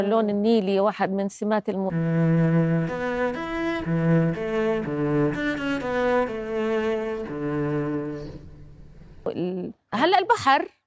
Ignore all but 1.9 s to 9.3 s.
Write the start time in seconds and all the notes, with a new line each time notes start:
1.90 E3
2.88 B3
3.34 E4
3.85 E3
4.35 A3
4.85 D3
5.34 D4
5.57 C#4
5.81 B3
6.27 A3
7.29 D3